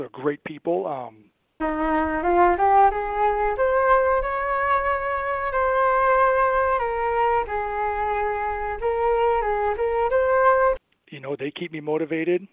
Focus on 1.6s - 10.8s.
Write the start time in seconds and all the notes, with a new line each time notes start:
1.60 D#4
2.23 F4
2.57 G4
2.90 G#4
3.57 C5
4.21 C#5
5.52 C5
6.78 A#4
7.47 G#4
8.80 A#4
9.41 G#4
9.77 A#4
10.10 C5